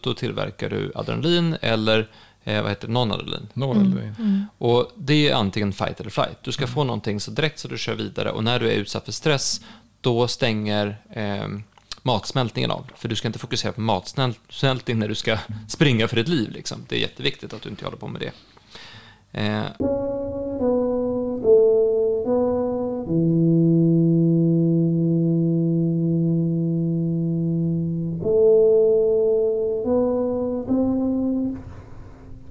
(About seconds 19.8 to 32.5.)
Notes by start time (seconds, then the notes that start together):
19.80 C#4
20.59 B3
21.42 A3
22.24 B3
23.06 E3
28.22 A3
29.84 B3
30.68 C4